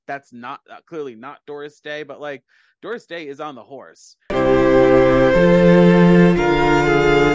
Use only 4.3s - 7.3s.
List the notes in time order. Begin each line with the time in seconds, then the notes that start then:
4.30 C3 E4 G4 C5
5.33 F3 F4 A4
6.36 D3 A#4 F5
6.85 G#4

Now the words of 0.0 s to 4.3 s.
That's not uh, clearly not Doris Day, but like Doris Day is on the horse.